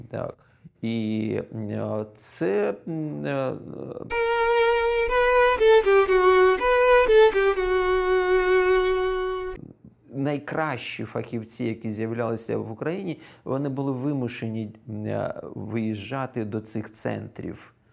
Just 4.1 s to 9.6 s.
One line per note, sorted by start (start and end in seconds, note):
4.10 5.08 A#4
5.08 5.58 B4
5.59 5.83 A4
5.84 6.08 G4
6.08 6.58 F#4
6.59 7.07 B4
7.07 7.31 A4
7.33 7.56 G4
7.56 9.54 F#4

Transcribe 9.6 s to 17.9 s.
найкращі фахівці, які з'являлися в Україні, вони були вимушені е, виїжджати до цих центрів,